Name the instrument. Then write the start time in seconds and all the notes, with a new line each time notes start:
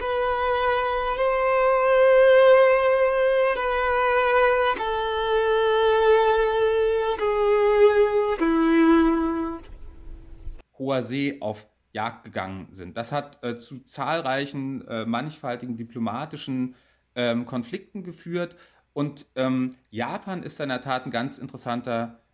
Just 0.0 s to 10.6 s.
violin
0.00 B4
1.17 C5
3.56 B4
4.78 A4
7.18 G#4
8.38 E4